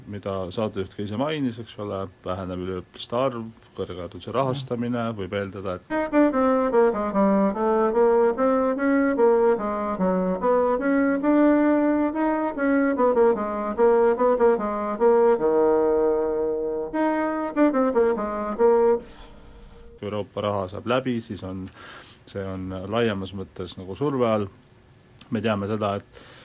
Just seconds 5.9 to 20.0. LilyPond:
\new Staff \with { instrumentName = "bassoon" } { \time 4/4 \tempo 4 = 147 dis'8 d'8 c'4 ais8 gis8 g4 | a4 ais4 c'4 cis'4 | ais4 gis4 fis4 b4 | cis'4 d'2~ d'16 dis'8.~ |
dis'16 cis'4 b8 ais8 gis4 ais8.~ | ais16 b8 ais8 gis4 ais4 dis8.~ | dis2. dis'4~ | dis'8 d'8 c'8 ais8 gis4 ais4 | }